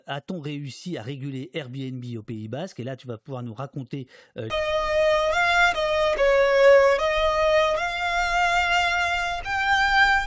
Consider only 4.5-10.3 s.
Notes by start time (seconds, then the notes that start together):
4.50 D#5
5.32 F5
5.74 D#5
6.17 C#5
6.98 D#5
7.77 F5
9.44 G5